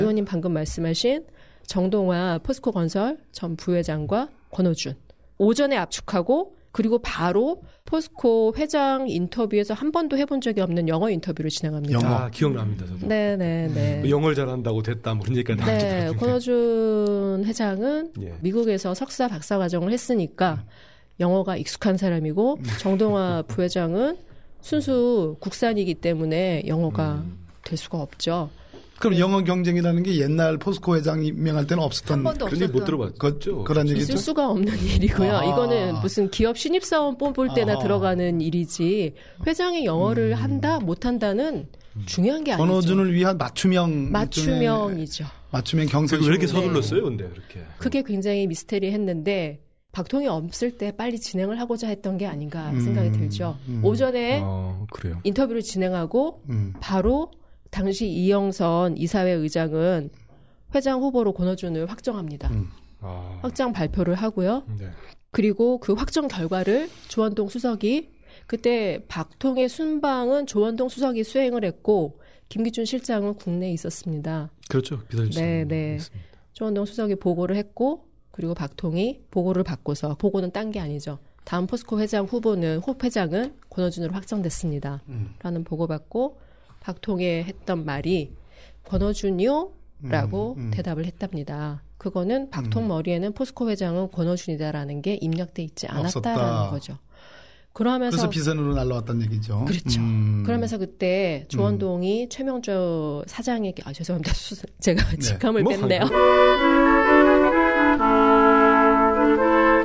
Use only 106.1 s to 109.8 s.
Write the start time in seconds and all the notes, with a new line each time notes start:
106.10 B3 F#4 B4 D5
106.55 C#4 E4 C#5
106.84 A4
107.03 D4 F#4 B4
107.24 G#4
107.43 F#4
107.49 E4 G#4
107.75 D4
107.97 A3 C#4 E4 A4
109.14 D4 B4
109.28 A4
109.36 E4 A4 C5